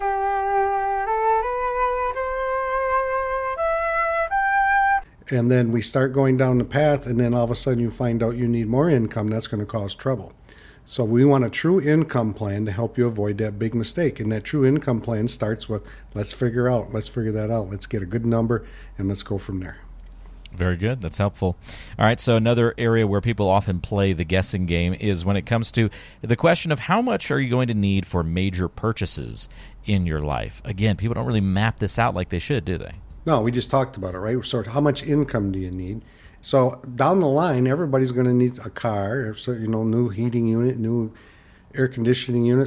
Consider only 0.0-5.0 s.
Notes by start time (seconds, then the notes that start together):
0.00 G4
1.06 A4
1.42 B4
2.14 C5
3.56 E5
4.29 G5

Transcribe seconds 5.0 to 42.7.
and then we start going down the path, and then all of a sudden you find out you need more income, that's going to cause trouble. So we want a true income plan to help you avoid that big mistake. And that true income plan starts with let's figure out, let's figure that out, let's get a good number, and let's go from there. Very good. That's helpful. All right. So, another area where people often play the guessing game is when it comes to the question of how much are you going to need for major purchases in your life. Again, people don't really map this out like they should, do they? No, we just talked about it, right? So, how much income do you need? So, down the line, everybody's going to need a car, so, you know, new heating unit, new air conditioning unit.